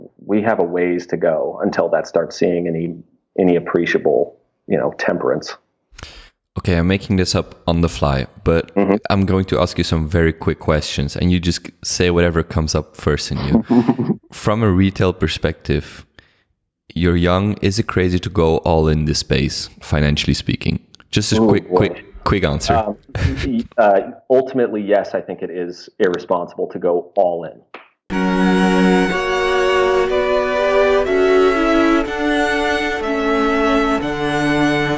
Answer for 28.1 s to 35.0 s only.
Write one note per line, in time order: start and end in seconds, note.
28.10 29.08 F#3
28.10 29.08 C#4
28.10 29.09 A#4
28.10 30.09 F#5
29.08 30.08 A#3
29.08 30.56 F#4
29.08 30.09 C#5
30.08 31.06 B3
30.08 31.05 B4
30.08 31.05 D5
30.57 31.05 G4
31.05 32.05 C#4
31.05 31.54 F#4
31.05 34.97 A4
31.05 32.03 E5
31.55 32.04 E4
32.04 33.03 D4
32.04 33.00 D4
32.04 33.02 F#5
33.00 33.98 A3
33.00 34.01 C#4
33.00 34.01 E5
34.01 34.97 D3
34.01 34.97 D4
34.01 34.97 F#5